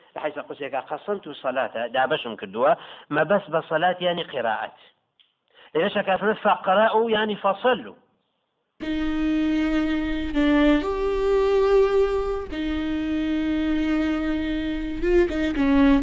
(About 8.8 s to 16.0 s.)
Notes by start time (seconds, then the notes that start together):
8.82 D#4
10.33 D4
10.82 G4
12.51 D#4
15.02 F4
15.29 D#4
15.55 C#4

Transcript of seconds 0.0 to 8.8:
حیسە قوسێکە قەسەنت و سەلاتە دابەشم کردووە مەبەست بە سەلات ینی قراءەت لێشە کافرت فقرأ و ینی فصلوا.